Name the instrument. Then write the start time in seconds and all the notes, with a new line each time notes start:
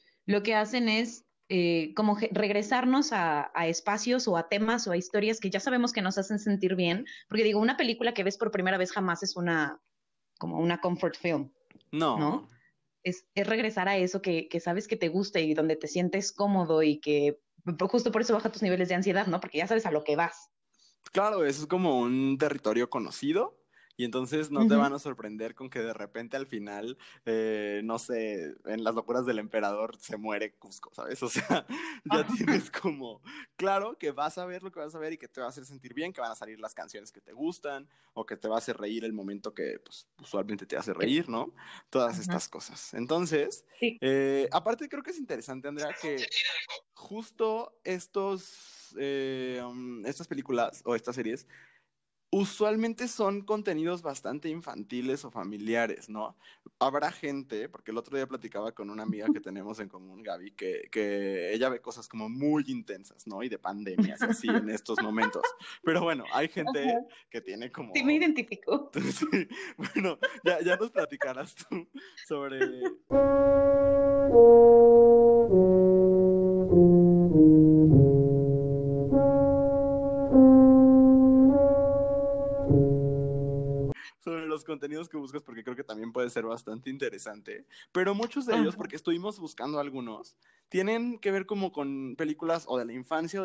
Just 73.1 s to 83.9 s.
tuba
73.11 C#4
74.31 A#3
75.49 F#3
76.70 F3
77.30 D#3
77.92 C#3
79.11 C#4
80.32 C4
81.47 C#4
82.69 C#3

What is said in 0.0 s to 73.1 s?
lo que hacen es eh, como regresarnos a espacios o a temas o a historias que ya sabemos que nos hacen sentir bien, porque digo, una película que ves por primera vez jamás es una como una comfort film, No. ¿no? Es, es regresar a eso que, que sabes que te gusta y donde te sientes cómodo y que justo por eso baja tus niveles de ansiedad, ¿no? Porque ya sabes a lo que vas. Claro, eso es como un territorio conocido y entonces no te van a sorprender con que de repente al final, eh, no sé, en las locuras del emperador se muere Cusco, ¿sabes? O sea, ya Ajá. tienes como, claro que vas a ver lo que vas a ver y que te va a hacer sentir bien, que van a salir las canciones que te gustan o que te va a hacer reír el momento que pues, usualmente te hace reír, ¿no? Todas Ajá. estas cosas. Entonces, Sí. eh, aparte creo que es interesante, Andrea, que justo estos, eh, um, estas películas o estas series usualmente son contenidos bastante infantiles o familiares, ¿no? Habrá gente, porque el otro día platicaba con una amiga que tenemos en común, Gaby, que, que ella ve cosas como muy intensas, ¿no? Y de pandemias, así, en estos momentos. Pero bueno, hay gente Ajá. que tiene como... Sí, me identifico. Sí, bueno, ya, ya nos platicarás tú sobre,